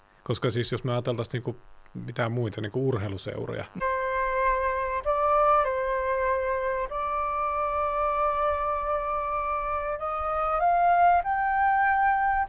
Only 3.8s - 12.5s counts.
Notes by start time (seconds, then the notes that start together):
3.80 C5
5.04 D5
5.64 C5
6.89 D5
9.99 D#5
10.60 F5
11.23 G5